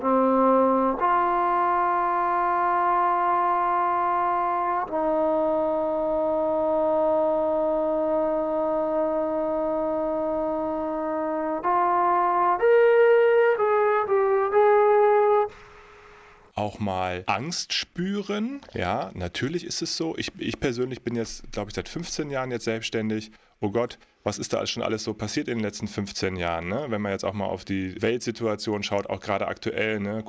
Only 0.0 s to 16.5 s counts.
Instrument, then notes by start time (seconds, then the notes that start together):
trombone
0.00 C4
0.99 F4
4.87 D#4
11.63 F4
12.59 A#4
13.57 G#4
14.06 G4
14.52 G#4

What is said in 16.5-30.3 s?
auch mal Angst spüren. Ja, natürlich ist es so. Ich, ich persönlich bin jetzt, glaube ich, seit 15 Jahren jetzt selbstständig. Oh Gott, was ist da schon alles so passiert in den letzten 15 Jahren? Ne? Wenn man jetzt auch mal auf die Weltsituation schaut, auch gerade aktuell, ne?